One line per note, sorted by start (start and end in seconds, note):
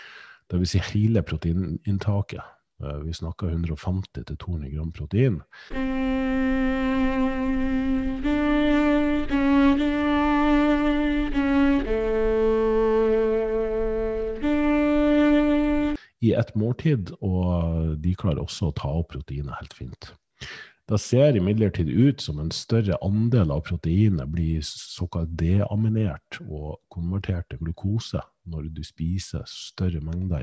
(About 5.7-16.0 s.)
5.73 8.23 C4
8.23 9.25 D4
9.30 9.78 C#4
9.78 11.32 D4
11.32 11.84 C#4
11.85 14.42 A3
14.42 15.96 D4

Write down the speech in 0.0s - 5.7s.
Det vil si hele proteininntaket. Uh, vi snakker 150-200 gram protein